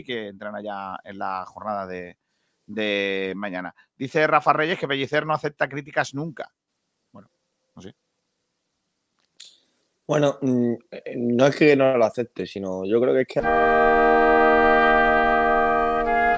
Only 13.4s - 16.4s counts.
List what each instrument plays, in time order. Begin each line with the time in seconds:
13.40 bassoon D#3, clarinet A#3, oboe G4, flute D#5
16.04 oboe G#4, flute F5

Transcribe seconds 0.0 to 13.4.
y que entran allá en la jornada de, de mañana. Dice Rafa Reyes que Pellicer no acepta críticas nunca. Bueno, no sé. Bueno, mm, eh, no es que no lo acepte, sino yo creo que es, que